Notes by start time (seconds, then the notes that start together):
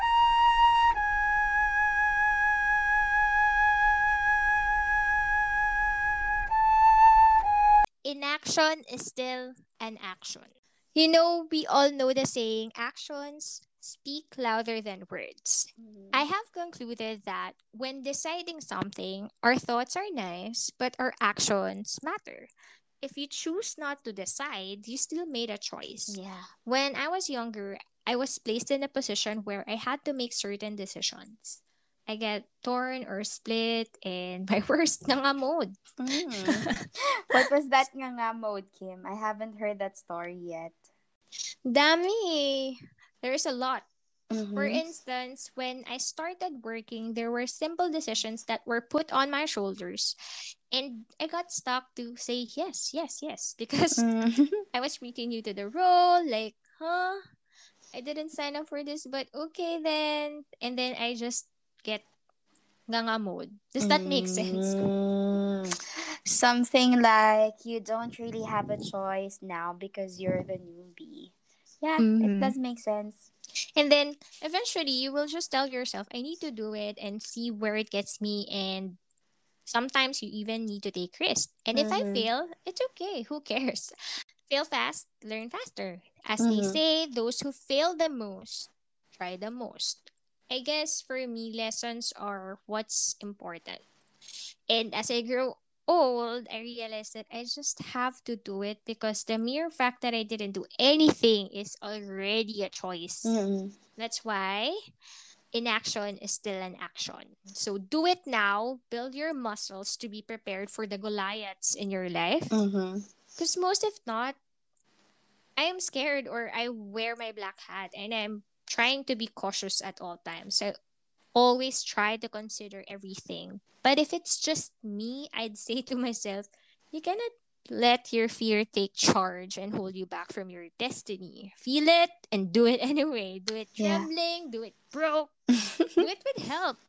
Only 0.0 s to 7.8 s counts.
0.00 A#5
0.94 G#5
6.49 A5
7.42 G#5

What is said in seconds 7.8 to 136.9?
inaction is still an action. You know, we all know the saying actions speak louder than words. Mm-hmm. I have concluded that when deciding something, our thoughts are nice, but our actions matter. If you choose not to decide, you still made a choice. Yeah. When I was younger, I was placed in a position where I had to make certain decisions. I get torn or split and my worst nga mode. Mm. what was that nga mode, Kim? I haven't heard that story yet. Dami. There's a lot. Mm-hmm. For instance, when I started working, there were simple decisions that were put on my shoulders. And I got stuck to say yes, yes, yes. Because mm-hmm. I was pretty you to the role. Like, huh? I didn't sign up for this, but okay then. And then I just get ganga mode. Does that make sense? Mm. Something like you don't really have a choice now because you're the newbie. Yeah, mm-hmm. it does make sense. And then eventually you will just tell yourself, I need to do it and see where it gets me and Sometimes you even need to take risks. And if mm-hmm. I fail, it's okay. Who cares? Fail fast, learn faster. As mm-hmm. they say, those who fail the most try the most. I guess for me, lessons are what's important. And as I grow old, I realized that I just have to do it because the mere fact that I didn't do anything is already a choice. Mm-hmm. That's why inaction is still an action. So do it now. Build your muscles to be prepared for the Goliaths in your life. Because mm-hmm. most if not, I am scared or I wear my black hat and I'm trying to be cautious at all times. So always try to consider everything. But if it's just me, I'd say to myself, you cannot let your fear take charge and hold you back from your destiny. Feel it and do it anyway. Do it trembling, yeah. do it broke, do it with help.